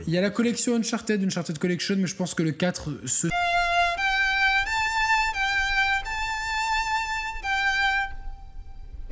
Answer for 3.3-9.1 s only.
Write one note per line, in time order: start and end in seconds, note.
3.30 3.97 F5
3.97 4.65 G5
4.65 5.33 A5
5.33 6.02 G5
6.05 7.42 A5
7.42 8.11 G5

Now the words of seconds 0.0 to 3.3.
Il y a la collection Uncharted, Uncharted Collection, mais je pense que le 4 se